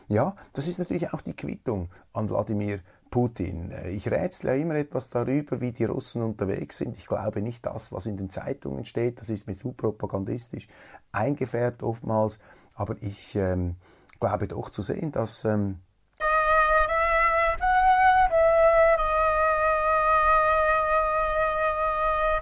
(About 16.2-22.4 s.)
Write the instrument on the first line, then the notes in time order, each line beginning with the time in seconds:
flute
16.20 D#5
16.87 E5
17.59 F#5
18.29 E5
18.96 D#5